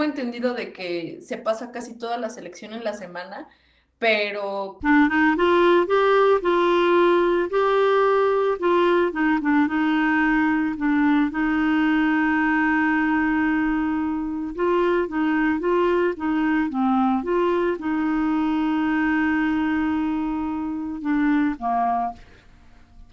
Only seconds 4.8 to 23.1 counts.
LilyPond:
\new Staff \with { instrumentName = "clarinet" } { \time 4/4 \tempo 4 = 111 d'8 dis'8 f'4 g'4 f'4~ | f'4 g'2 f'4 | dis'8 d'8 dis'2 d'4 | dis'1~ |
dis'2 f'4 dis'4 | f'4 dis'4 c'4 f'4 | dis'1~ | dis'2 d'4 ais4 | }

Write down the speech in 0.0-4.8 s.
entendido de que se pasa casi toda la selección en la semana, pero